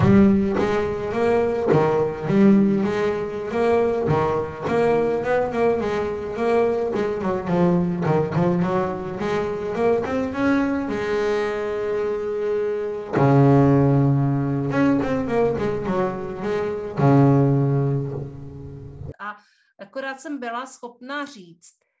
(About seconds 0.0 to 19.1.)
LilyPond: \new Staff \with { instrumentName = "double bass" } { \time 4/4 \tempo 4 = 106 g4 gis4 ais4 dis4 | g4 gis4~ gis16 ais4 dis8.~ | dis16 ais4 b8 ais8 gis4 ais8.~ | ais16 gis8 fis8 f4 dis8 f8 fis8.~ |
fis16 gis4 ais8 c'8 cis'4 gis8.~ | gis2.~ gis16 cis8.~ | cis2 cis'8 c'8 ais8 gis8 | fis4 gis4 cis2 | }